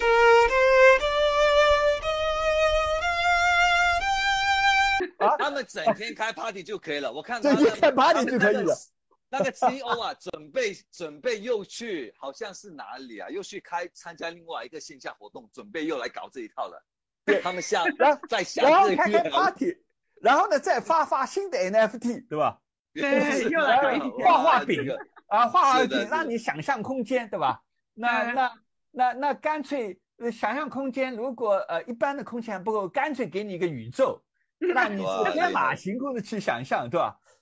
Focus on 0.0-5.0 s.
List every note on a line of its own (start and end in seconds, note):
0.00 0.48 A#4
0.49 0.99 C5
1.00 2.00 D5
2.02 3.00 D#5
3.00 4.00 F5
4.00 5.00 G5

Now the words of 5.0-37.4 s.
啊， 他们整天开 party 就可以了。我看整天开 party 就可以了。那个 CEO 啊， 准备准备又去，好像是哪里啊？又去开参加另外一个线下活动，准备又来搞这一套了。对，他们下 在下然后开开 party，然后呢再发发新的 NFT，对吧？对，又来画画饼。啊，画画饼让你想象空间，对吧？那那那那干脆想象空间，如果呃一般的空间不够，干脆给你一个宇宙，让你天马行空的去想象，对吧？